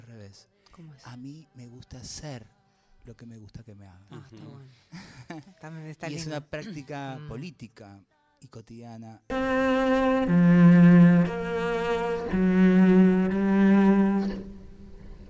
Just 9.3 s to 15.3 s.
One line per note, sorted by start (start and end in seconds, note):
9.30 10.27 C4
10.27 11.25 F3
11.25 12.25 A#3
12.32 13.30 F#3
13.30 14.30 G3